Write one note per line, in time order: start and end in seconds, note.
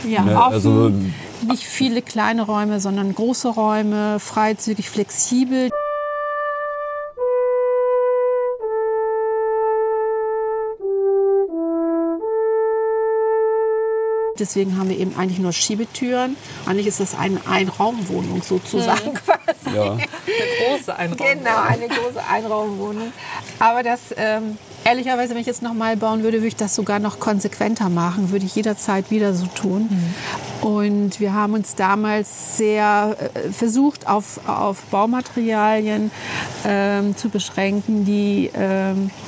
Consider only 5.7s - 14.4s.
5.70 7.14 D5
7.17 8.60 B4
8.60 10.77 A4
10.80 11.48 G4
11.48 12.19 E4
12.19 14.35 A4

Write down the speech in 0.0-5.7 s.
Ja, ne? offen. Also, nicht viele kleine Räume, sondern große Räume, freizügig, flexibel.